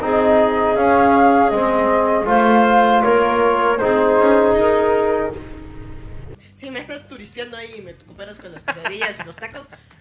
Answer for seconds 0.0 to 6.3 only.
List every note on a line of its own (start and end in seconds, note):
0.00 0.75 C4
0.00 0.76 D#4
0.00 2.26 G#4
0.00 0.75 D#5
0.75 1.51 C#4
0.75 1.52 C#4
0.75 1.49 F5
1.49 2.26 G#3
1.49 2.25 C4
1.49 2.25 D#5
2.25 3.02 A3
2.25 3.77 F4
2.25 3.02 C5
2.25 3.03 F5
3.03 3.80 A#3
3.03 3.78 A#4
3.03 3.77 C#5
3.77 4.19 C4
3.77 5.32 D#4
3.77 5.32 G#4
3.77 4.53 C5
4.19 4.52 C#4
4.52 5.28 D#4
4.59 5.35 A#4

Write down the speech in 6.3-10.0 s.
Si me andas turisteando ahí y me cooperas con las quesadillas y los tacos,